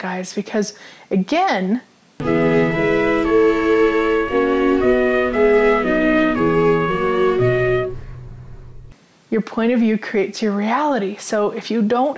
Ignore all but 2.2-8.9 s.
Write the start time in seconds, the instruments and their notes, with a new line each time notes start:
2.20 tuba E3, viola B3 G#4, trumpet E5
2.73 tuba G#3, viola E4 B4
3.23 tuba A3, viola A4, trumpet C#5
4.28 tuba A#3, viola C#4 F#4
4.80 tuba B3, viola B3, trumpet D#5
5.32 tuba G#3, viola G#4, trumpet E5
5.82 tuba F#3, viola D#4, trumpet D#5
6.34 tuba E3, viola G#4, trumpet C#5
6.87 tuba F#3, viola A#3 F#4
7.38 tuba B2, viola F#3, trumpet D#5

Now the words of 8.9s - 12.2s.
your point of view creates your reality. So if you don't